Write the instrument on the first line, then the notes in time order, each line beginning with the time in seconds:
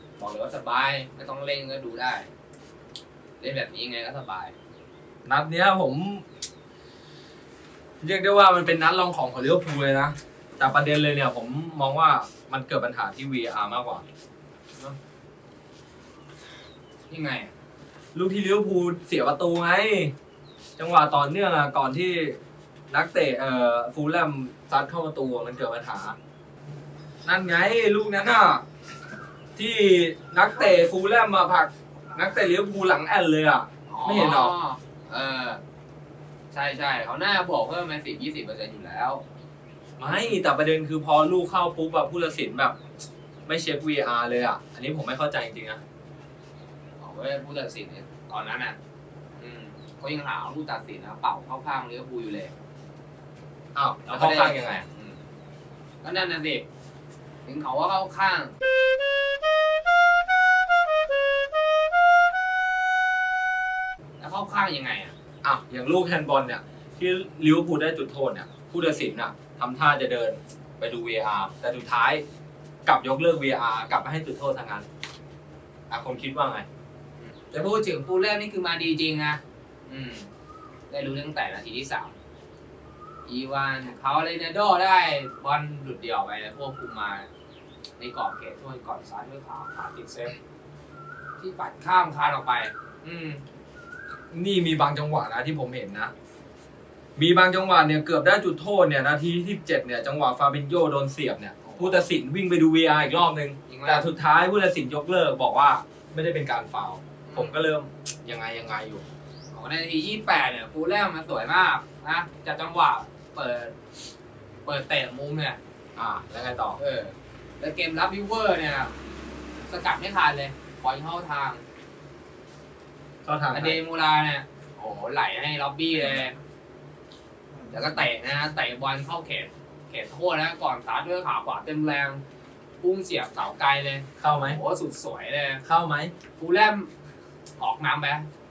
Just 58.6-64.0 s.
clarinet
58.61 C5
58.98 C#5
59.41 D#5
59.84 F5
60.26 F#5
60.67 F5
60.86 D#5
61.08 C#5
61.51 D#5
61.90 F5
62.31 F#5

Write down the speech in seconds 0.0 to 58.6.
บอกเลยว่าสบายไม่ต้องเล่นก็ดูได้เล่นแบบนี้ไงก็สบายนัดเนี้ยผมเรียกได้ว่ามันเป็นนัดรองของของลิเวอร์พูลเลยนะแต่ประเด็นเลยเนี่ย ผมมองว่า มันเกิดปัญหาที่ VR มากกว่า ยังไงลูกที่ลิเวอร์พูลเสียประตูไงจังหวะต่อเนื่องอะก่อนที่นักเตะเอ่อฟูลแลมซัดเข้าประตูมันเกิดปัญหานั่นไงลูกนั้นอะที่นักเตะฟูลแลมมาผลักนักเตะลิเวอร์พูลหลังแอนเลยอะไม่เห็นหรอเออใช่ใช่เขาน่าบวกเพิ่มมาสิบยี่สิบเปอร์เซ็นต์อยู่แล้วไม่แต่ประเด็นคือพอลูกเข้าปุ๊บแบบผู้ตัดสินแบบ ไม่เช็ค VR เลยอะอันนี้ผมไม่เข้าใจจริงๆนะ บอกว่าผู้ตัดสินเนี่ยตอนนั้นน่ะอืมเขายังหาผู้ตัดสินนะเป่าเข้าข้างเลี้ยวภูลอยู่เลยอ้าวแล้วเข้าข้างยังไงอะอืมก็นั่นน่ะสิถึงเขาว่าเข้าข้าง